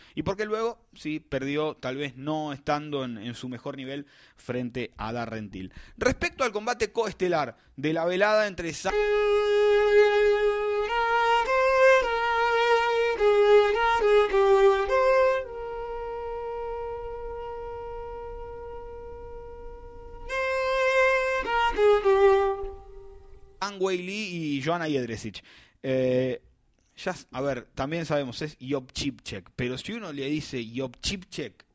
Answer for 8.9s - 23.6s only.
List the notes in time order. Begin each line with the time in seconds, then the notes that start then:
8.90 G#4
10.88 A#4
11.46 C5
12.02 A#4
13.18 G#4
13.74 A#4
14.01 G#4
14.31 G4
14.88 C5
15.44 A#4
20.29 C5
21.45 A#4
21.76 G#4
22.03 G4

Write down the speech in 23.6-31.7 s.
Wei Lee y Joanna Jedrzejczyk, eh, ya, a ver, también sabemos, es Job Chipchek, pero si uno le dice Job Chipchek,